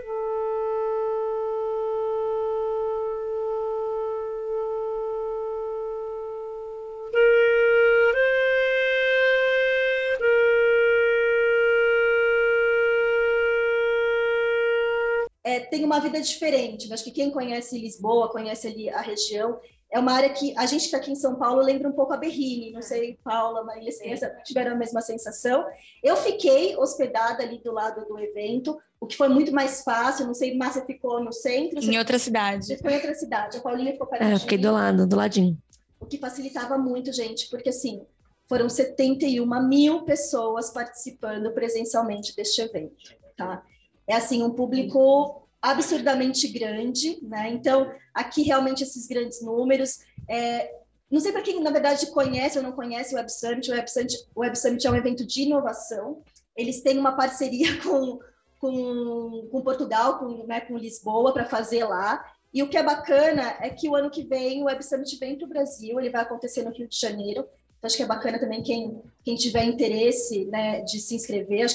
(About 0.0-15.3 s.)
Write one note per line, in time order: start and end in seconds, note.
0.00 7.12 A4
7.12 8.13 A#4
8.13 10.16 C5
10.19 15.27 A#4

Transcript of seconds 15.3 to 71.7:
é, tem uma vida diferente. Acho que quem conhece Lisboa, conhece ali a região, é uma área que a gente que está aqui em São Paulo lembra um pouco a Berrini. Não sei, Paula, Marília, se tiveram a mesma sensação. Eu fiquei hospedada ali do lado do evento, o que foi muito mais fácil. Não sei, Márcia ficou no centro. Em outra cidade. Ficou em outra cidade. A Paulinha ficou perto É, eu fiquei do lado, do ladinho. O que facilitava muito, gente, porque assim, foram 71 mil pessoas participando presencialmente deste evento, tá? É assim um público absurdamente grande, né? Então aqui realmente esses grandes números. É, não sei para quem na verdade conhece ou não conhece o Web Summit. O Web Summit, o Web Summit é um evento de inovação. Eles têm uma parceria com, com, com Portugal, com, né, com Lisboa para fazer lá. E o que é bacana é que o ano que vem o Web Summit vem para o Brasil, ele vai acontecer no Rio de Janeiro. Então, acho que é bacana também quem, quem tiver interesse né, de se inscrever, acho